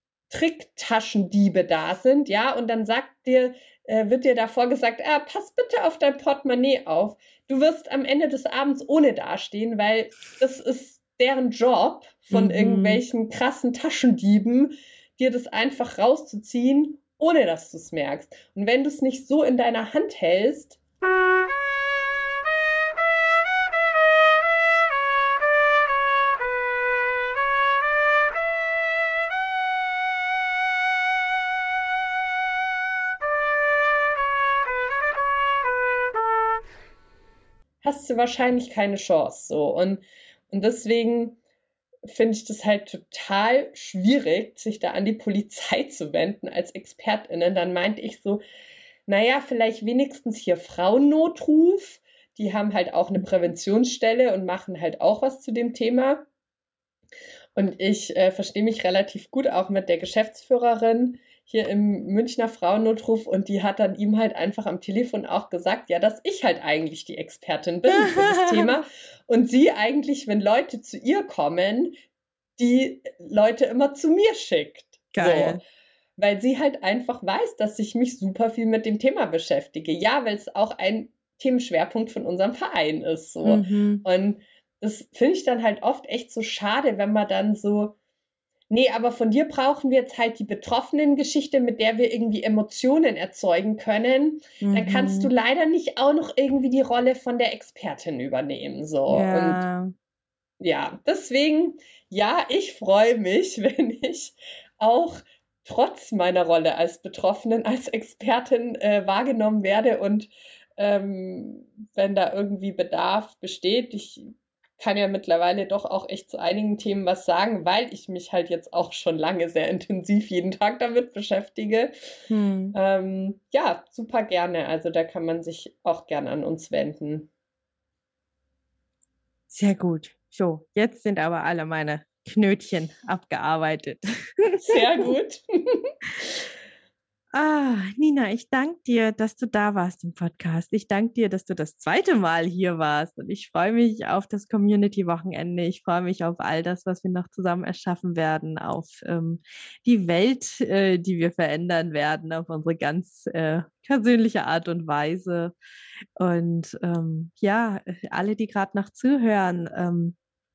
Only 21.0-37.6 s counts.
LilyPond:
\new Staff \with { instrumentName = "trumpet" } { \time 4/4 \tempo 4 = 123 fis'4 cis''2 dis''4 | e''4 fis''8 e''8 dis''4 e''4 | cis''4 d''4 cis''4 b'4~ | b'4 cis''4 d''4 e''4~ |
e''4 fis''2.~ | fis''1~ | fis''4 d''2 cis''4 | b'8 cis''16 d''16 cis''4 b'4 a'4 | }